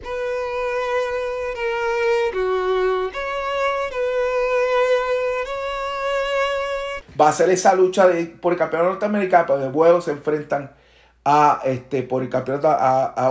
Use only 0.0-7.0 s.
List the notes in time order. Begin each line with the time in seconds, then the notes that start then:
0.04 B4
1.54 A#4
2.33 F#4
3.13 C#5
3.91 B4
5.45 C#5